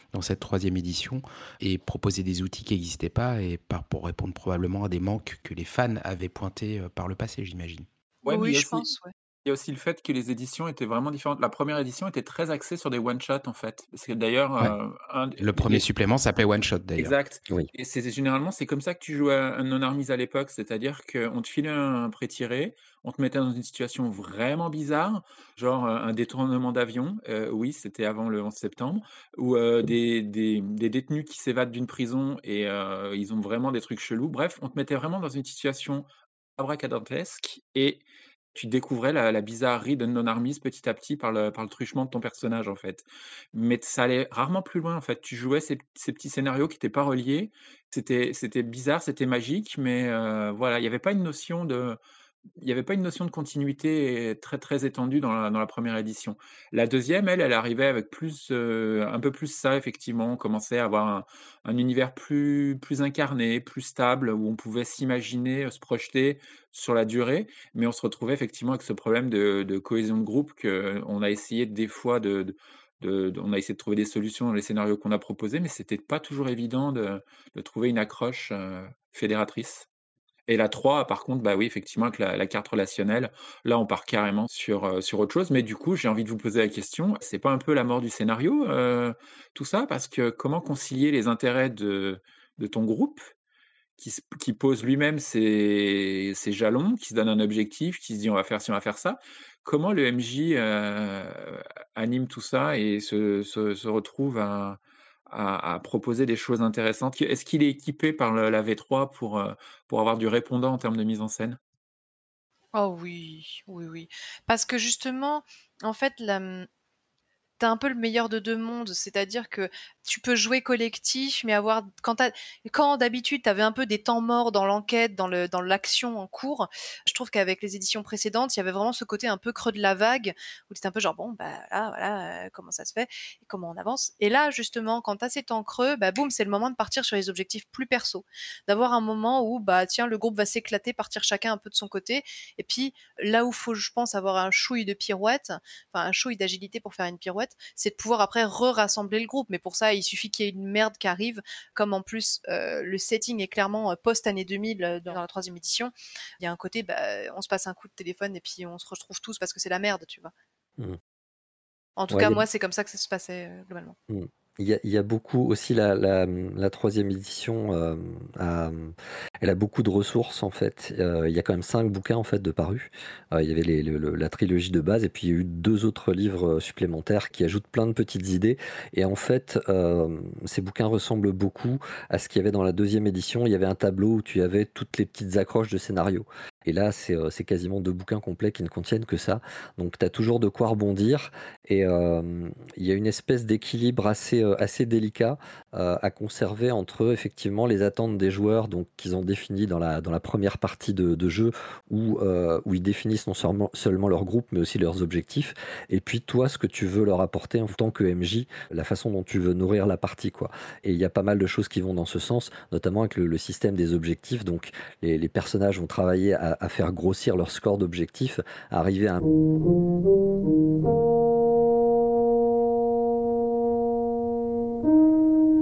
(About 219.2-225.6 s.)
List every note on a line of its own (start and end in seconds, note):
219.20 219.60 D#3
219.64 220.03 F3
220.03 220.43 G3
220.43 220.83 D#3
220.84 224.83 A#3
224.83 225.62 D#4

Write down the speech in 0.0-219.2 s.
dans cette troisième édition et proposer des outils qui n'existaient pas et pour répondre probablement à des manques que les fans avaient pointés par le passé j'imagine. Oui je pense ouais. Il y a aussi le fait que les éditions étaient vraiment différentes. La première édition était très axée sur des one-shots, en fait. C'est d'ailleurs euh, Le premier supplément s'appelait one-shot, d'ailleurs. Exact. Et c'est généralement, c'est comme ça que tu jouais un non-armise à l'époque, c'est-à-dire qu'on te filait un pré-tiré, on te mettait dans une situation vraiment bizarre, genre euh, un détournement d'avion, euh, oui, c'était avant le 11 septembre, ou des, des, des, détenus qui s'évadent d'une prison et ils ont vraiment des trucs chelous. Bref, on te mettait vraiment dans une situation abracadabrantesque et tu découvrais la, bizarrerie de non-armise petit à petit par le, truchement de ton personnage, en fait. Mais ça allait rarement plus loin, en fait. Tu jouais ces, petits scénarios qui n'étaient pas reliés. C'était, c'était bizarre, c'était magique, mais euh, voilà, il n'y avait pas une notion de, il n'y avait pas une notion de continuité très très étendue dans la, première édition. La deuxième, elle, elle arrivait avec plus, euh, un peu plus ça effectivement. On commençait à avoir un, un, univers plus plus incarné, plus stable, où on pouvait s'imaginer, se projeter sur la durée. Mais on se retrouvait effectivement avec ce problème de, cohésion de groupe que on a essayé des fois de, on a essayé de trouver des solutions dans les scénarios qu'on a proposés, mais c'était pas toujours évident de, trouver une accroche euh, fédératrice. Et la 3, par contre, bah oui, effectivement, avec la, carte relationnelle, là, on part carrément sur, euh, sur autre chose. Mais du coup, j'ai envie de vous poser la question, c'est pas un peu la mort du scénario, euh, tout ça? Parce que comment concilier les intérêts de, de ton groupe qui, qui pose lui-même ses, ses, jalons, qui se donne un objectif, qui se dit on va faire ci, on va faire ça. Comment le MJ euh, anime tout ça et se, se, se retrouve à, à, proposer des choses intéressantes. Est-ce qu'il est équipé par la V3 pour, euh, pour avoir du répondant en termes de mise en scène? Oh oui, oui, oui. Parce que justement, en fait, la, tu as un peu le meilleur de deux mondes, c'est-à-dire que tu peux jouer collectif, mais avoir quand, quand d'habitude tu avais un peu des temps morts dans l'enquête, dans le dans l'action en cours, je trouve qu'avec les éditions précédentes, il y avait vraiment ce côté un peu creux de la vague où c'était un peu genre bon bah là voilà euh, comment ça se fait et comment on avance. Et là justement quand tu as ces temps creux, bah boum c'est le moment de partir sur les objectifs plus perso, d'avoir un moment où bah tiens le groupe va s'éclater, partir chacun un peu de son côté, et puis là où faut je pense avoir un chouille de pirouette, enfin un chouille d'agilité pour faire une pirouette, c'est de pouvoir après re-rassembler le groupe. Mais pour ça il suffit qu'il y ait une merde qui arrive, comme en plus euh, le setting est clairement euh, post année 2000 euh, dans la troisième édition. Il y a un côté, bah, on se passe un coup de téléphone et puis on se retrouve tous parce que c'est la merde, tu vois. Mmh. En tout cas, moi, c'est comme ça que ça se passait globalement. Mmh. Il y, a, beaucoup aussi la, la, troisième édition, euh, elle a beaucoup de ressources en fait. Euh, il y a quand même cinq bouquins en fait de parus. Euh, il y avait la trilogie de base et puis il y a eu deux autres livres supplémentaires qui ajoutent plein de petites idées. Et en fait, ces bouquins ressemblent beaucoup à ce qu'il y avait dans la deuxième édition. Il y avait un tableau où tu avais toutes les petites accroches de scénario. Et là, c'est quasiment deux bouquins complets qui ne contiennent que ça. Donc, tu as toujours de quoi rebondir. Et il y a une espèce d'équilibre assez, assez délicat à conserver entre effectivement les attentes des joueurs donc qu'ils ont définies dans la, dans la première partie de, jeu où, où ils définissent non seulement, seulement leur groupe mais aussi leurs objectifs. Et puis toi, ce que tu veux leur apporter en tant que MJ, la façon dont tu veux nourrir la partie. quoi. Et il y a pas mal de choses qui vont dans ce sens, notamment avec le, système des objectifs. Donc, les, personnages vont travailler à à, faire grossir leur score d'objectif, arriver à un